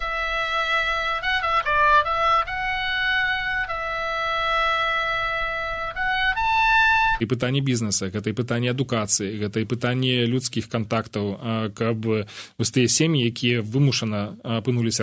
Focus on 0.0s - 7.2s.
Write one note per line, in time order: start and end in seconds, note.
0.00 1.21 E5
1.21 1.42 F#5
1.42 1.62 E5
1.65 2.04 D5
2.04 2.45 E5
2.46 3.68 F#5
3.68 5.94 E5
5.95 6.35 F#5
6.35 7.17 A5